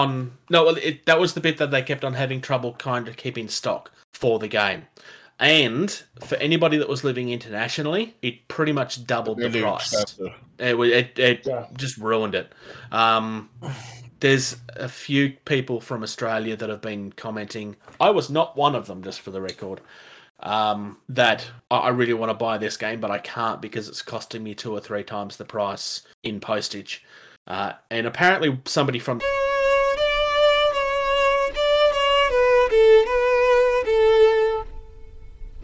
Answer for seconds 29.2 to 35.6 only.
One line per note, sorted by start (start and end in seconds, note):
29.20 29.97 C#5
29.97 30.73 D5
30.73 31.51 C#5
31.55 31.92 D5
31.92 32.30 C#5
32.30 32.69 B4
32.69 33.06 A4
33.06 33.84 B4
33.85 34.63 A4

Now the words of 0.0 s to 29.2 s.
on no, well, it, that was the bit that they kept on having trouble kind of keeping stock for the game. And for anybody that was living internationally, it pretty much doubled the price. It, it, it Yeah. just ruined it. Um, there's a few people from Australia that have been commenting. I was not one of them, just for the record. Um, that I really want to buy this game, but I can't because it's costing me two or three times the price in postage. Uh, and apparently, somebody from